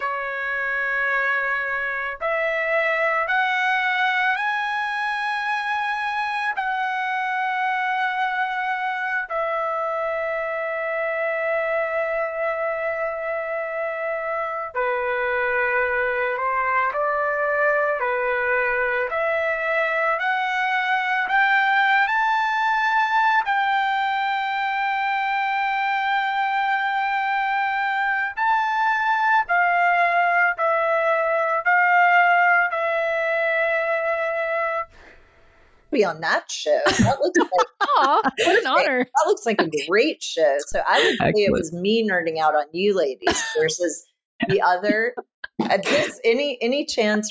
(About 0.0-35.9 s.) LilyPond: \new Staff \with { instrumentName = "trumpet" } { \time 4/4 \tempo 4 = 55 cis''2 e''4 fis''4 | gis''2 fis''2~ | fis''8 e''2.~ e''8~ | e''4. b'4. c''8 d''8~ |
d''8 b'4 e''4 fis''4 g''8~ | g''16 a''4~ a''16 g''2~ g''8~ | g''2 a''4 f''4 | e''4 f''4 e''2 | }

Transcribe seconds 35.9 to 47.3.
be on that show. That looks like, Aww, what an honor. That looks like a great show. So I would Excellent. say it was me nerding out on you ladies versus the other uh, this, any any chance